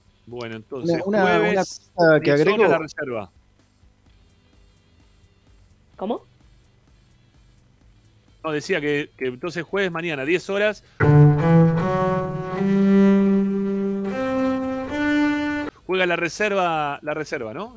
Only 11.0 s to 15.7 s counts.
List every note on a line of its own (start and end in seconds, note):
11.02 11.40 D3
11.40 11.79 E3
11.80 12.56 F#3
12.56 14.11 G3
14.11 14.89 C4
14.89 15.67 D4